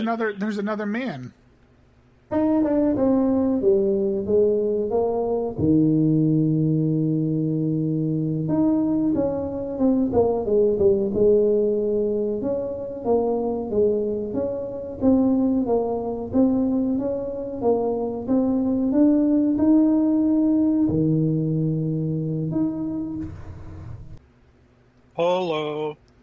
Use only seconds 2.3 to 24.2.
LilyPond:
\new Staff \with { instrumentName = "tuba" } { \time 4/4 \tempo 4 = 92 dis'8 d'8 c'4 g4 gis4 | ais4 dis2.~ | dis4. dis'4 cis'4 c'8 | ais8 gis8 g8 gis2 cis'8~ |
cis'8 ais4 gis4 cis'4 c'8~ | c'8 ais4 c'4 cis'4 ais8~ | ais8 c'4 d'4 dis'4.~ | dis'8 dis2~ dis8 dis'4 | }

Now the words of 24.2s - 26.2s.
Hello.